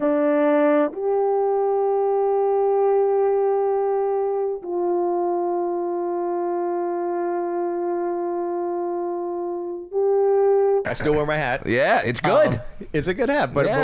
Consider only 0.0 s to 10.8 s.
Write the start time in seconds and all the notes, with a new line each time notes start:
0.00 D4
0.92 G4
4.62 F4
9.91 G4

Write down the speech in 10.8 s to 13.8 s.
I still wear my hat. Yeah, it's good. Um, it's a good hat, but, Yeah.